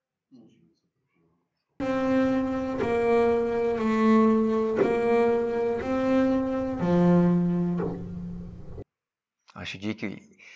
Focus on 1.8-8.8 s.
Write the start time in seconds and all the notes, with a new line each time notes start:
1.80 C4
2.81 A#3
3.78 A3
4.81 A#3
5.80 C4
6.80 F3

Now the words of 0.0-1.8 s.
je něco